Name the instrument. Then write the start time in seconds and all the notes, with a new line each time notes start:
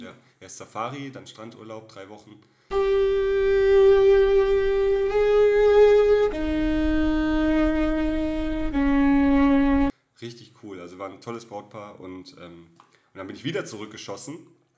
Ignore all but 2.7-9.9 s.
viola
2.71 G4
5.09 G#4
6.32 D#4
8.72 C#4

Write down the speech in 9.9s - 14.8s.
Richtig cool. Also war ein tolles Brautpaar. Und, ähm, und dann bin ich wieder zurückgeschossen,